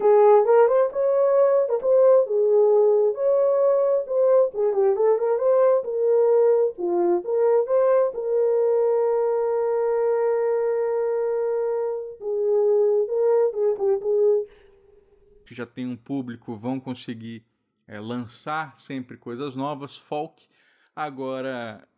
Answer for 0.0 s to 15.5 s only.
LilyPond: \new Staff \with { instrumentName = "horn" } { \time 4/4 \tempo 4 = 133 gis'4 ais'8 c''8 cis''4.~ cis''16 ais'16 | c''4 gis'2 cis''4~ | cis''4 c''4 gis'8 g'8 a'8 ais'8 | c''4 ais'2 f'4 |
ais'4 c''4 ais'2~ | ais'1~ | ais'2. gis'4~ | gis'4 ais'4 gis'8 g'8 gis'4 | }